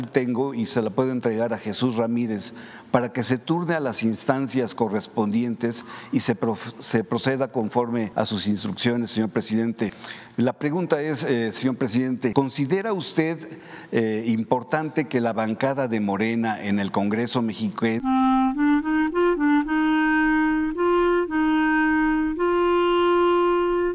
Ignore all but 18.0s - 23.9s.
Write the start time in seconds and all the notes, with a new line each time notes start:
18.00 C4
18.54 D4
18.81 D#4
19.12 F4
19.36 D4
19.64 D#4
20.74 F4
21.27 D#4
22.35 F4